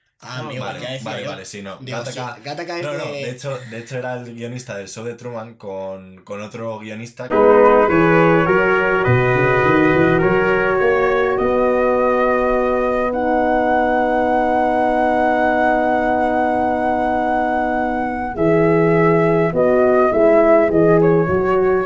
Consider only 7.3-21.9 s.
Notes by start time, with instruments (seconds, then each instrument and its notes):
7.30 tuba G#3, horn B3, trumpet D#4, flute B4
7.88 tuba E3, horn G#4, trumpet B4, flute C#5
8.45 tuba F#3, horn F#4, trumpet A#4
9.03 tuba B2, trumpet B4, flute D#5
9.34 tuba C#3
9.64 tuba D#3
9.94 tuba E3
10.18 tuba F#3, trumpet A#4, flute C#5
10.79 tuba A#3, trumpet C#5
11.36 tuba B3, trumpet B4, flute D#5
13.12 horn D#4, flute F#5
18.34 tuba E3, horn G#4, flute E5
19.52 tuba B3, horn F#4, flute D#5
20.12 tuba G#3, horn E4, flute E5
20.69 tuba E3, horn G#4, flute D#5
21.01 flute C#5
21.28 tuba F#3, horn F#4